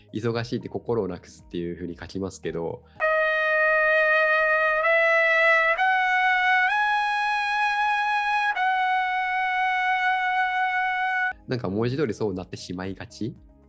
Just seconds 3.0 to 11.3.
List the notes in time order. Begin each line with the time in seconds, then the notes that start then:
3.00 D#5
4.82 E5
5.77 F#5
6.68 G#5
8.55 F#5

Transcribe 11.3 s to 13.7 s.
なんか文字通りそうなってしまいがち